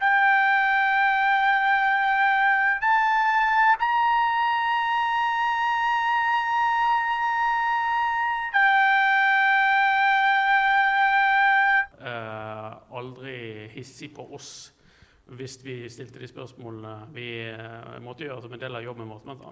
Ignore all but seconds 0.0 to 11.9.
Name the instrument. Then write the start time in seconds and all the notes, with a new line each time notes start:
trumpet
0.00 G5
2.81 A5
3.79 A#5
8.52 G5